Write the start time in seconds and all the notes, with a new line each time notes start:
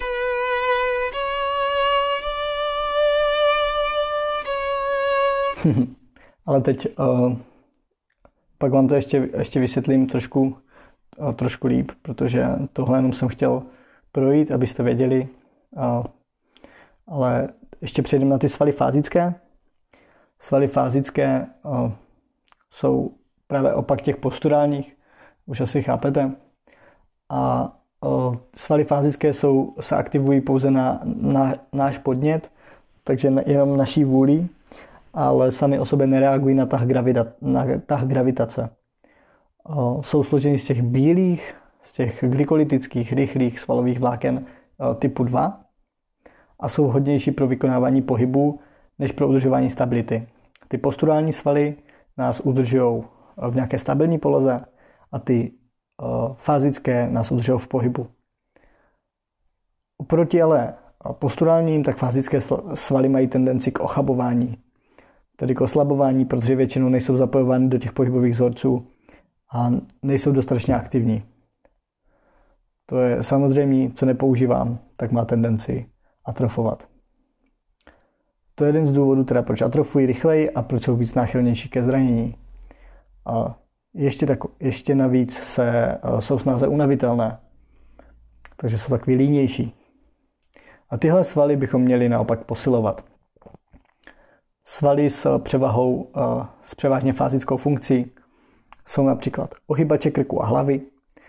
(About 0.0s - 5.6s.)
0.00 B4
1.12 C#5
2.22 D5
4.44 C#5